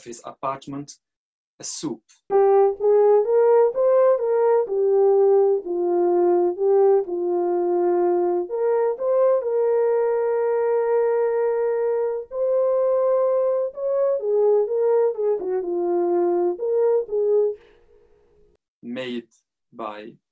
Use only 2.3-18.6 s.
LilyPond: \new Staff \with { instrumentName = "horn" } { \time 4/4 \tempo 4 = 126 g'4 gis'4 ais'4 c''4 | ais'4 g'2 f'4~ | f'4 g'4 f'2~ | f'4 ais'4 c''4 ais'4~ |
ais'1~ | ais'4 c''2. | cis''4 gis'4 ais'4 gis'8 fis'8 | f'2 ais'4 gis'4 | }